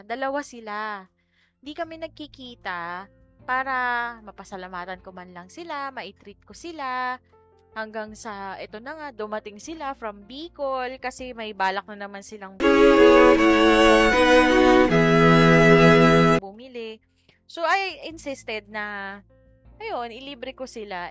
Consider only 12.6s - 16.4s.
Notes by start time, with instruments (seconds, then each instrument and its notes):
12.60 cello C#4, viola E4, violin G#4 C#5
12.97 cello B3
13.36 cello A3, violin C#5 F#5
14.11 cello B3, viola D#4, violin B4
14.49 violin F#4
14.89 cello E3, viola B3, violin G#4 E5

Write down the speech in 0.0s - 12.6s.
Dalawa sila. Hindi kami nagkikita para mapasalamatan ko man lang sila, maitreat ko sila, hanggang sa, ito na nga, dumating sila from Bicol kasi may balak na naman silang